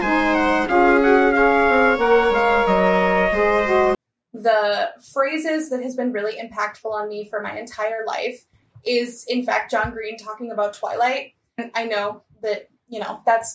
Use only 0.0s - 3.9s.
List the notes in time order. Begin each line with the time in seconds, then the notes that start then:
0.00 G#3 D#4 C5 G#5
0.34 F#5
0.67 C#4 F4 G#4 F5
1.02 F#4 F#5
1.32 G#4 C#5 F5
1.68 C4
1.97 A#3 A#4 F#5
2.30 G#3 F5
2.66 F#3 D#5
3.31 G#3 G#4 C5
3.64 F#4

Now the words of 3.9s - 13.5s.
the phrases that has been really impactful on me for my entire life is in fact john green talking about twilight and i know that you know that's